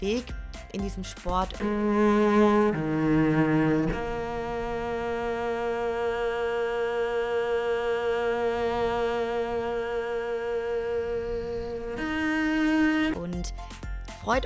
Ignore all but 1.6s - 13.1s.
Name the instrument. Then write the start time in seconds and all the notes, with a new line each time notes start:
cello
1.60 G#3
2.73 D#3
3.92 A#3
11.97 D#4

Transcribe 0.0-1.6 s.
Weg in diesem Sport